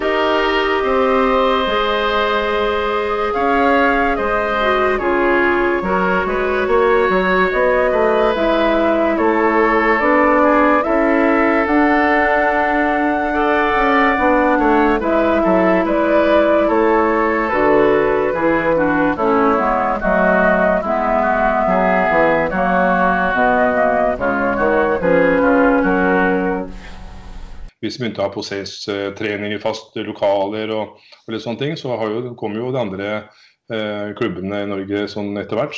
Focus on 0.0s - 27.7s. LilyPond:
<<
  \new Staff \with { instrumentName = "flute" } { \time 4/4 \tempo 4 = 72 dis''1 | f''4 dis''4 cis''2~ | cis''4 dis''4 e''4 cis''4 | d''4 e''4 fis''2~ |
fis''2 e''4 d''4 | cis''4 b'2 cis''4 | dis''4 e''2 cis''4 | dis''4 cis''4 b'4 ais'4 | }
  \new Staff \with { instrumentName = "oboe" } { \time 4/4 ais'4 c''2. | cis''4 c''4 gis'4 ais'8 b'8 | cis''4. b'4. a'4~ | a'8 gis'8 a'2. |
d''4. cis''8 b'8 a'8 b'4 | a'2 gis'8 fis'8 e'4 | fis'4 e'8 fis'8 gis'4 fis'4~ | fis'4 f'8 fis'8 gis'8 f'8 fis'4 | }
  \new Staff \with { instrumentName = "clarinet" } { \time 4/4 g'2 gis'2~ | gis'4. fis'8 f'4 fis'4~ | fis'2 e'2 | d'4 e'4 d'2 |
a'4 d'4 e'2~ | e'4 fis'4 e'8 d'8 cis'8 b8 | a4 b2 ais4 | b8 ais8 gis4 cis'2 | }
  \new Staff \with { instrumentName = "bassoon" } { \time 4/4 dis'4 c'4 gis2 | cis'4 gis4 cis4 fis8 gis8 | ais8 fis8 b8 a8 gis4 a4 | b4 cis'4 d'2~ |
d'8 cis'8 b8 a8 gis8 fis8 gis4 | a4 d4 e4 a8 gis8 | fis4 gis4 fis8 e8 fis4 | b,4 cis8 dis8 f8 cis8 fis4 | }
>>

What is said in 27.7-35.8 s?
vi som begynte å ha prosesstrening i faste lokaler og, og, litt sånne ting. Så jo, kom jo de andre eh, klubbene i Norge sånn etter hvert.